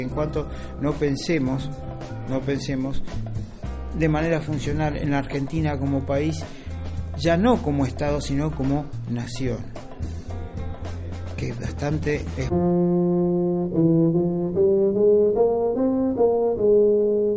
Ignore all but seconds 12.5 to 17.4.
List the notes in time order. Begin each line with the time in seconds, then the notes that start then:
12.50 F3
13.73 E3
14.13 F3
14.55 G3
14.94 G#3
15.35 A#3
15.75 C4
16.16 A#3
16.57 G#3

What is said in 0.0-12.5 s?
en cuanto no pensemos, no pensemos de manera funcional en la Argentina como país, ya no como Estado, sino como nación. Que es bastante, es